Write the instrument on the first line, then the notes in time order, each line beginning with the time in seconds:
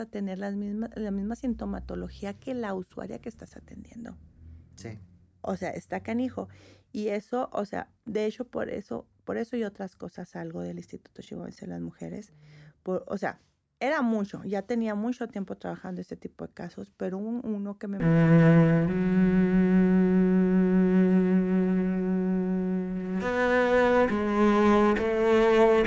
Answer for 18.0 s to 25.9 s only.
cello
18.00 E3
18.87 F#3
23.21 B3
24.09 G#3
24.98 A3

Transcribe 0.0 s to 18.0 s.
a tener las mismas, la misma sintomatología que la usuaria que estás atendiendo. Sí. O sea, está canijo. Y eso, o sea, de hecho, por eso por eso y otras cosas algo del Instituto Chihuahuense de las Mujeres. o sea, era mucho, ya tenía mucho tiempo trabajando este tipo de casos, pero uno que me